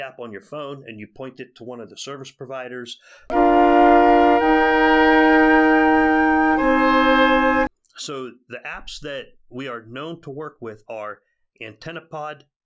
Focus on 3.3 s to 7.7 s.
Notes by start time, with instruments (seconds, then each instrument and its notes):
3.30 bassoon D4, clarinet F4, oboe A#4, flute F5
4.39 bassoon D#4, clarinet D#4, flute G5
6.57 bassoon C4, oboe C5, flute G#5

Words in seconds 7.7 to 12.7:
So the apps that we are known to work with are AntennaPod,